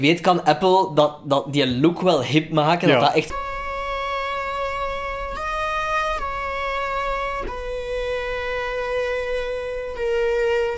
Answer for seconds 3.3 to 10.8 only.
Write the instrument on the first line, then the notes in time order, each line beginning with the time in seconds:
viola
3.30 C#5
5.36 D#5
6.18 C#5
7.47 B4
9.96 A#4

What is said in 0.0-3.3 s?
weet kan Apple dat, dat, die look wel hip maken. Dat, dat, echt